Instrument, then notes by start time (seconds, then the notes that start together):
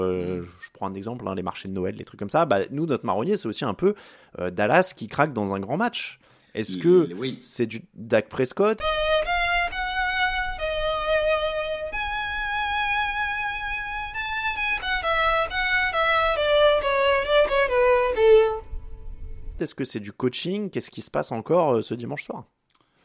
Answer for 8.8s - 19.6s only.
violin
8.80 D#5
9.25 F5
9.71 F#5
10.58 D#5
11.92 G#5
14.14 A5
14.56 G#5
14.81 F#5
15.02 E5
15.50 F#5
15.92 E5
16.36 D5
16.82 C#5
17.25 D5
17.48 C#5
17.68 B4
18.15 A4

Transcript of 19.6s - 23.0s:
Est-ce que c'est du coaching? Qu'est-ce qui se passe encore euh, ce dimanche soir?